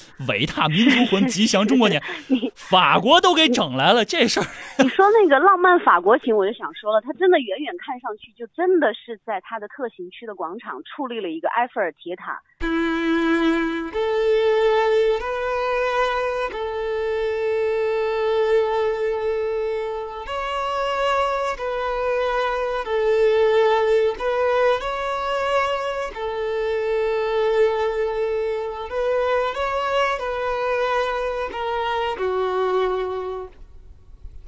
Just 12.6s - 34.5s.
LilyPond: \new Staff \with { instrumentName = "violin" } { \time 4/4 \tempo 4 = 92 e'2 a'2 | b'2 a'2~ | a'2.~ a'8. cis''16~ | cis''4.~ cis''16 b'2 a'16~ |
a'4.~ a'16 b'4 cis''4~ cis''16~ | cis''8. a'2.~ a'16~ | a'4 b'4 cis''4 b'4~ | b'4 ais'4 fis'2 | }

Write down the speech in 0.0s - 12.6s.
伟大民族魂、吉祥中国年，法国都给整来了。这事儿，你说那个浪漫法国情，我就想说了，它真的远远看上去就真的是在它的特行区的广场矗立了一个埃菲尔铁塔。